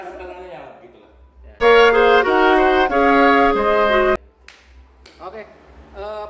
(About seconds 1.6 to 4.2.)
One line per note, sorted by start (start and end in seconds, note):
1.60 2.23 A#3
1.60 1.92 A#4
1.60 1.92 C#5
1.60 2.25 F5
1.92 2.22 G#4
1.92 2.24 C5
2.22 2.89 D#4
2.22 2.86 F#4
2.22 2.56 A#4
2.22 2.89 F#5
2.57 2.89 C5
2.89 3.53 C#4
2.89 3.87 G#4
2.89 3.54 C#5
2.89 3.53 F5
3.54 4.16 G#3
3.54 4.16 C5
3.54 4.16 D#5
3.89 4.16 F#4